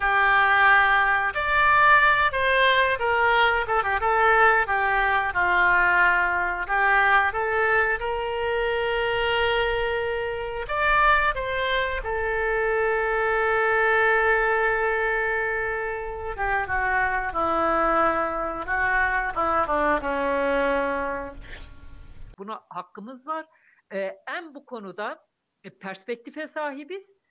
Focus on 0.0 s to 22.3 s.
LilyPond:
\new Staff \with { instrumentName = "oboe" } { \time 4/4 \tempo 4 = 90 g'2 d''4. c''8~ | c''8 ais'4 a'16 g'16 a'4 g'4 | f'2 g'4 a'4 | ais'1 |
d''4 c''4 a'2~ | a'1~ | a'8 g'8 fis'4 e'2 | fis'4 e'8 d'8 cis'2 | }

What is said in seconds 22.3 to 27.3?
Buna hakkımız var. E, en bu konuda e, perspektife sahibiz